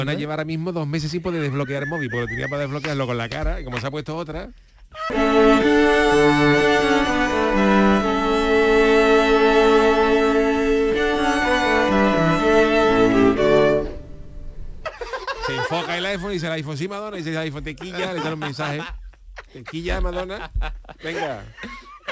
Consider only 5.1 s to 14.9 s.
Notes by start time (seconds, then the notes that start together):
5.10 A3 C#4 A4 E5
5.62 D4 F#5
6.11 D3
6.59 D4
6.82 C#4
7.06 B3 B4
7.30 A3
7.53 G3 E5
8.01 A3 C#4 A4
10.93 D4 F#5
11.17 C#4
11.42 B3 B4
11.64 A3
11.89 G3 E5
12.16 E3
12.38 A3 A4
12.87 A2 C#4
13.12 G4
13.34 D3 A3 F#4 D5